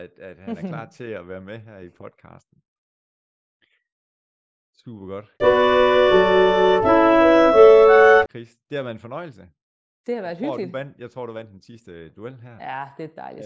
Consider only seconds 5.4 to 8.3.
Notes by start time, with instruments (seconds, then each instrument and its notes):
5.40 tuba B3, clarinet F#4 D5, horn B4
6.10 tuba F#3, horn A4
6.83 tuba C#4, clarinet E4 E5
7.20 horn B4
7.52 tuba A3, clarinet A4, horn C#5
7.87 clarinet F#5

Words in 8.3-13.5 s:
Chris, det har været en fornøjelse. Det har været Jeg tror, hyggeligt. du vandt, jeg tror, du vandt den sidste duel her. Ja, det er dejligt.